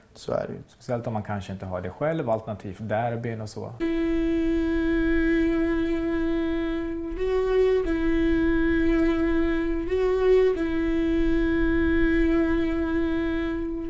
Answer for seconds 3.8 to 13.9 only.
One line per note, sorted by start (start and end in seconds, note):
3.80 7.16 E4
7.16 7.84 F#4
7.84 9.87 E4
9.87 10.54 F#4
10.55 13.89 E4